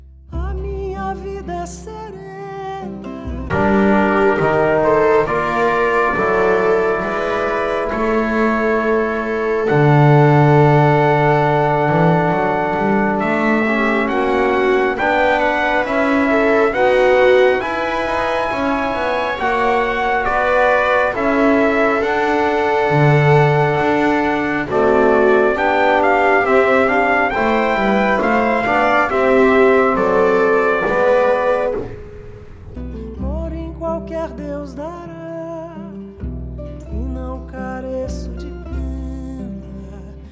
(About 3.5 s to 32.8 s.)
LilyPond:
<<
  \new Staff \with { instrumentName = "trumpet" } { \time 4/4 \tempo 4 = 68 ais'4. c''8 d''2~ | d''4 cis''2 fis''4~ | fis''2. e''4 | fis''4 g''8 fis''8 e''4 fis''4 |
gis''2 fis''4 d''4 | e''4 fis''2. | d''4 g''8 f''8 e''8 f''8 g''4 | f''4 e''4 d''2 | }
  \new Staff \with { instrumentName = "viola" } { \time 4/4 g'4. a'8 ais'4 a'4 | b'4 a'2.~ | a'2.~ a'8 g'8 | fis'4 b'4. a'8 fis'4 |
b'4 cis''2 b'4 | a'1 | fis'4 g'2 c''8 b'8 | c''8 d''8 g'4 a'4 b'4 | }
  \new Staff \with { instrumentName = "trombone" } { \time 4/4 d'4 dis'4 f'4 e'4~ | e'2. d'4~ | d'2.~ d'8 cis'8~ | cis'4 d'4 e'4 b4 |
e'2 fis'2 | e'4 d'2. | a4 d'4 c'8 d'8 e'4~ | e'8 d'8 c'2 b4 | }
  \new Staff \with { instrumentName = "double bass" } { \time 4/4 g4 dis4 ais4 fis4 | gis4 a2 d4~ | d4. e8 fis8 g8 a4 | ais4 b4 cis'4 dis'4 |
e'8 dis'8 cis'8 b8 ais4 b4 | cis'4 d'4 d4 d'4 | c'4 b4 c'4 a8 g8 | a8 b8 c'4 fis4 gis4 | }
>>